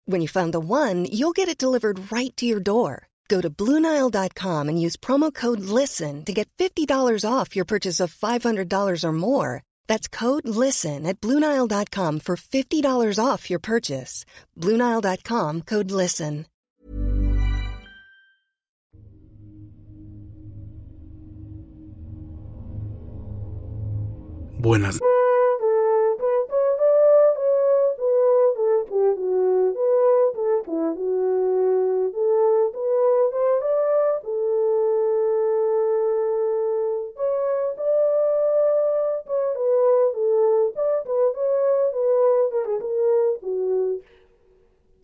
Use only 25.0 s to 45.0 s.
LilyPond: \new Staff \with { instrumentName = "horn" } { \time 4/4 \tempo 4 = 101 b'4 a'4 b'8 cis''8 d''4 | cis''4 b'4 a'8 g'8 fis'4 | b'4 a'8 e'8 fis'2 | a'4 b'4 c''8 d''4 a'8~ |
a'1~ | a'8 cis''4 d''2~ d''8 | cis''8 b'4 a'4 d''8 b'8 cis''8~ | cis''8 b'4 ais'16 gis'16 ais'4 fis'4 | }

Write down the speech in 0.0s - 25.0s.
When you find the one, you'll get it delivered right to your door. Go to Bluenile.com and use promo code LISTEN to get $50 off your purchase of $500 or more. That's code LISTEN at Bluenile.com for $50 off your purchase. Bluenile.com code LISTEN. Buenas